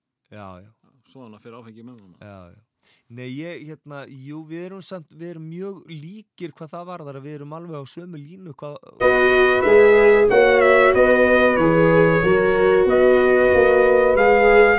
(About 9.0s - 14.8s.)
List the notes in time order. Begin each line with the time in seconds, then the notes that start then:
9.00 B3 F#4 B4 D#5
9.61 G#3 G#4 E5
10.29 A#3 F#4 C#5 F#5
10.60 E5
10.94 B3 B4 D#5
11.56 E3 G#4 C#5
12.23 F#3 F#4 A#4
12.85 B3 B4 D#5
13.54 A#3
14.15 G#3 G#4 F5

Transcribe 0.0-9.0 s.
Já, já, Svona fyrir áfengi með já. Nei, ég, hérna, jú, við erum samt, við erum mjög líkir hvað það varðar að við erum alveg á sömu línu hvað,